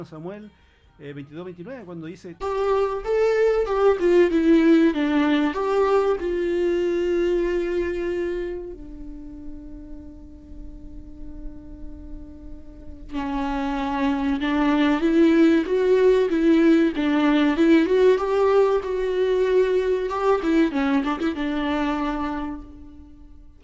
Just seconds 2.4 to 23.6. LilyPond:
\new Staff \with { instrumentName = "viola" } { \time 4/4 \tempo 4 = 95 g'4 a'4 g'8 f'8 e'4 | d'4 g'4 f'2~ | f'2 d'2~ | d'1~ |
d'4 cis'2 d'4 | e'4 fis'4 e'4 d'4 | e'8 fis'8 g'4 fis'2 | g'8 e'8 cis'8 d'16 e'16 d'2 | }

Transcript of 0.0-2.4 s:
Samuel eh, 22-29, cuando dice,